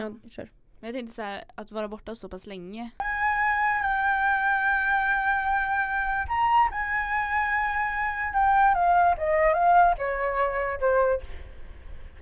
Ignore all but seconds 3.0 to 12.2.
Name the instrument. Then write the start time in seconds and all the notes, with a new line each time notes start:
flute
3.00 G#5
3.81 G5
6.28 A#5
6.71 G#5
8.33 G5
8.74 F5
9.17 D#5
9.53 F5
9.98 C#5
10.80 C5